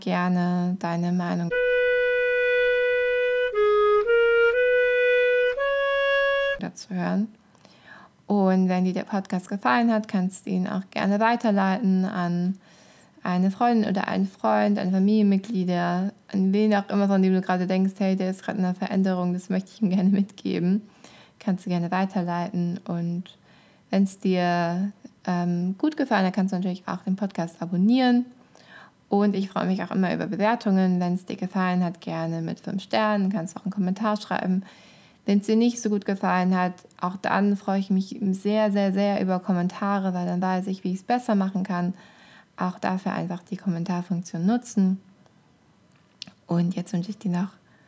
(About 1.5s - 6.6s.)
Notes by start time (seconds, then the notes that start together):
1.50 B4
3.52 G#4
4.04 A#4
4.52 B4
5.55 C#5